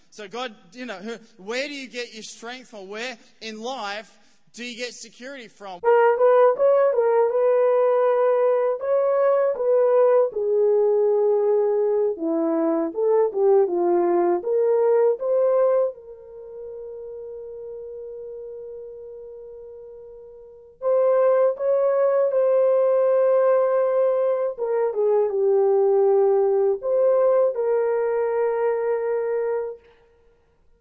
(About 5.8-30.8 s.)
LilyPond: \new Staff \with { instrumentName = "horn" } { \time 4/4 \tempo 4 = 80 ais'8 b'8 cis''8 ais'8 b'2 | cis''4 b'4 gis'2~ | gis'8 e'4 a'8 g'8 f'4 ais'8~ | ais'8 c''4 ais'2~ ais'8~ |
ais'1 | c''4 cis''4 c''2~ | c''4 ais'8 gis'8 g'2 | c''4 ais'2. | }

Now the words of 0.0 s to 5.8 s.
So God, you know, where do you get your strength from? Where in life do you get security from?